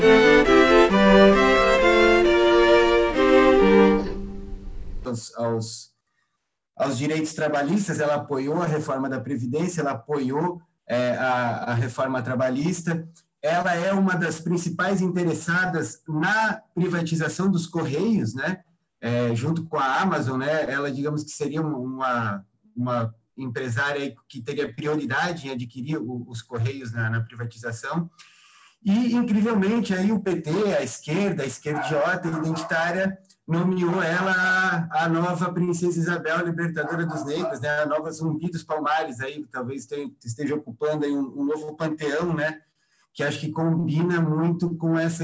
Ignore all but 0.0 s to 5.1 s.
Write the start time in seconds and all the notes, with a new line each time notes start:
0.00 A3 C4 A4 F#5
0.21 B3 D4
0.44 C4 E4 G4 E5
0.68 F4 A4
0.89 G3 G4 B4 D5
1.32 C4 C5 E5
1.56 A#3
1.79 A3 F4 F5
2.24 A#3 A#4 D5
3.11 C4 D#4 G4 C5
3.58 G3 D4 A#4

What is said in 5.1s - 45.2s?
aos, aos, aos direitos trabalhistas. Ela apoiou a reforma da Previdência, ela apoiou é, a, a reforma trabalhista. Ela é uma das principais interessadas na privatização dos Correios, né? É, junto com a Amazon, né? Ela, digamos que seria uma, uma empresária que teria prioridade em adquirir o, os Correios na, na privatização. E, incrivelmente, aí o PT, a esquerda, a esquerda idiota identitária, nomeou ela a, nova Princesa Isabel, libertadora dos negros, né, a nova Zumbi dos Palmares, aí talvez esteja ocupando aí um, um novo panteão, né, que acho que combina muito com essa